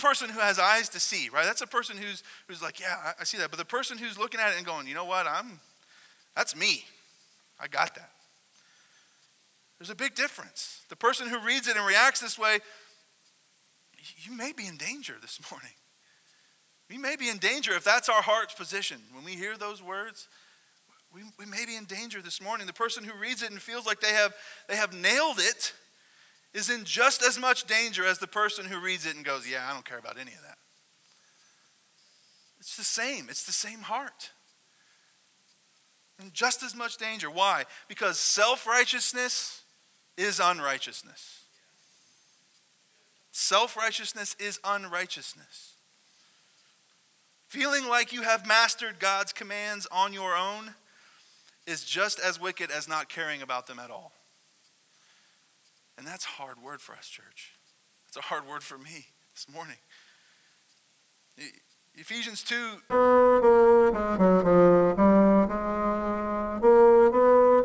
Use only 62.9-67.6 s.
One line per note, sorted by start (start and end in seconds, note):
62.90 63.41 B3
63.41 63.92 A#3
63.92 64.18 G#3
64.18 64.43 F#3
64.43 64.94 F3
64.96 65.47 G3
65.48 66.61 G#3
66.61 67.11 A#3
67.11 67.62 B3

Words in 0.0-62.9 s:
person who has eyes to see right? That's a person who's who's like yeah I, I see that. But the person who's looking at it and going you know what? I'm that's me. I got that. There's a big difference. The person who reads it and reacts this way you may be in danger this morning. We may be in danger if that's our heart's position. When we hear those words we, we may be in danger this morning. The person who reads it and feels like they have, they have nailed it is in just as much danger as the person who reads it and goes, Yeah, I don't care about any of that. It's the same, it's the same heart. And just as much danger. Why? Because self righteousness is unrighteousness. Self righteousness is unrighteousness. Feeling like you have mastered God's commands on your own is just as wicked as not caring about them at all. And that's a hard word for us, church. It's a hard word for me this morning. Ephesians 2